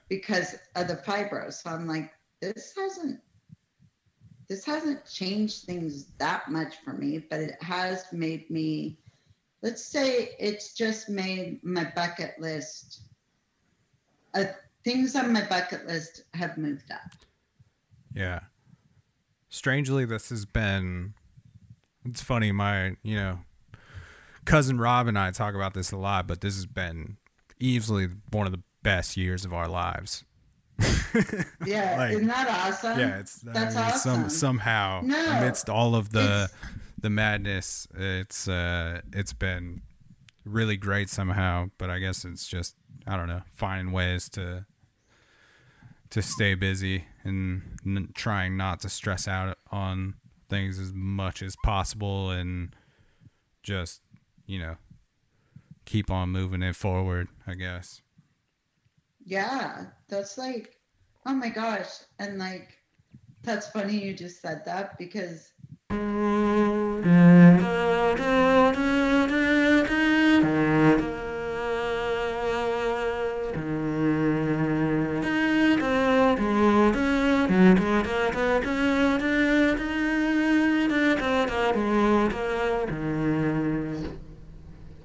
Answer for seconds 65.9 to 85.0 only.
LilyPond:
\new Staff \with { instrumentName = "cello" } { \time 4/4 \tempo 4 = 106 gis2 f4 ais4 | c'4 cis'4 d'4 dis'4 | dis4 ais2.~ | ais4. dis2~ dis8~ |
dis8 dis'4 c'4 gis4 cis'8~ | cis'8 fis8 gis8 ais8 b8 cis'4 d'8~ | d'8 dis'2 d'8 c'8 ais8 | gis4 ais4 dis2 | }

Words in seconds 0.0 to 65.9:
because of the fibro. So I'm like, this hasn't this hasn't changed things that much for me, but it has made me let's say it's just made my bucket list uh, things on my bucket list have moved up. Yeah. Strangely, this has been. It's funny, my, you know, cousin Rob and I talk about this a lot, but this has been easily one of the best years of our lives. Yeah, Like, isn't that awesome? yeah, it's I that's mean, awesome. Some, somehow No, amidst all of the the madness, it's uh it's been really great somehow. But I guess it's just I don't know, finding ways to to stay busy and n- trying not to stress out on things as much as possible and just, you know, keep on moving it forward, I guess. Yeah, that's like, oh my gosh. And like, that's funny you just said that because